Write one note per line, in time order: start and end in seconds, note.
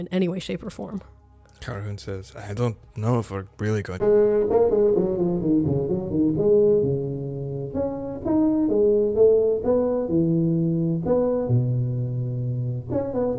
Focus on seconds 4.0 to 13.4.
4.00 4.46 G#3
4.49 4.70 A#3
4.70 4.94 G#3
4.95 5.17 F#3
5.17 5.41 F3
5.41 5.64 D#3
5.66 5.89 C#3
5.89 6.10 F#3
6.10 6.34 D#3
6.37 6.82 G#3
6.82 7.74 C#3
7.74 8.21 C#4
8.25 8.68 D#4
8.68 9.15 G#3
9.15 9.62 A3
9.64 10.08 B3
10.08 11.02 E3
11.05 11.47 B3
11.47 12.88 B2
12.91 13.13 C#4
13.13 13.37 B3